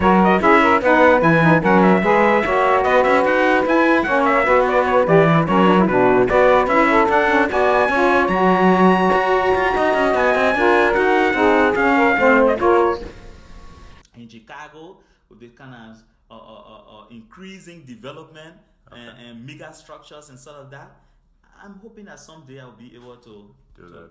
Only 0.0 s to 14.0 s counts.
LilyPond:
<<
  \new Staff \with { instrumentName = "trumpet" } { \time 4/4 \tempo 4 = 148 cis''8 dis''8 e''4 fis''4 gis''4 | fis''8 e''2~ e''8 dis''8 e''8 | fis''4 gis''4 fis''8 e''4 d''8 | cis''8 d''4 cis''4 b'4 d''8~ |
d''8 e''4 fis''4 gis''4.~ | gis''8 ais''2.~ ais''8~ | ais''4 gis''2 fis''4~ | fis''4 f''4.~ f''16 dis''16 cis''4 | }
  \new Staff \with { instrumentName = "saxophone" } { \time 4/4 ais'4 gis'8 ais'8 b'2 | ais'4 b'4 cis''4 b'4~ | b'2 cis''4 b'4~ | b'4. ais'4 fis'4 b'8~ |
b'4 a'4. d''4 cis''8~ | cis''1 | dis''2 ais'2 | gis'4. ais'8 c''4 ais'4 | }
  \new Staff \with { instrumentName = "saxophone" } { \time 4/4 fis'4 e'4 dis'4 e'8 dis'8 | cis'4 gis'4 fis'2~ | fis'4 e'4 cis'4 fis'4~ | fis'8 g'8 e'8 cis'8 d'16 e'16 d'4 fis'8~ |
fis'8 e'4 d'8 cis'8 fis'4 f'8~ | f'8 fis'2.~ fis'8~ | fis'2 f'4 fis'4 | dis'4 cis'4 c'4 f'4 | }
  \new Staff \with { instrumentName = "cello" } { \time 4/4 fis4 cis'4 b4 e4 | fis4 gis4 ais4 b8 cis'8 | dis'4 e'4 ais4 b4~ | b8 e4 fis4 b,4 b8~ |
b8 cis'4 d'4 b4 cis'8~ | cis'8 fis2 fis'4 f'8 | dis'8 cis'8 b8 c'8 d'4 dis'4 | c'4 cis'4 a4 ais4 | }
>>